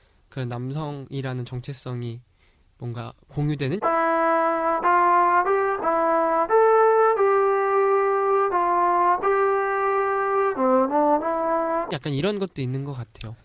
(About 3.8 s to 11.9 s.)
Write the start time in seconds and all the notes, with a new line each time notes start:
3.82 E4
4.82 F4
5.45 G4
5.82 E4
6.49 A4
7.16 G4
8.51 F4
9.22 G4
10.56 C4
10.88 D4
11.20 E4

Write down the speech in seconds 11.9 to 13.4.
약간 이런 것도 있는 것 같아요.